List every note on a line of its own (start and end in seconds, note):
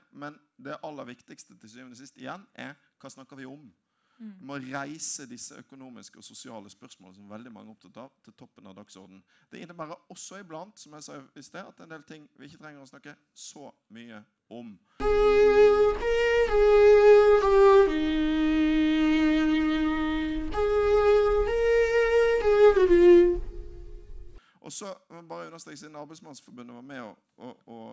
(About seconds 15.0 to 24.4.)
15.00 15.95 G#4
16.00 16.48 A#4
16.48 17.41 G#4
17.41 17.87 G4
17.87 20.49 D#4
20.53 21.47 G#4
21.47 22.41 A#4
22.41 22.76 G#4
22.76 22.87 F#4
22.87 23.35 F4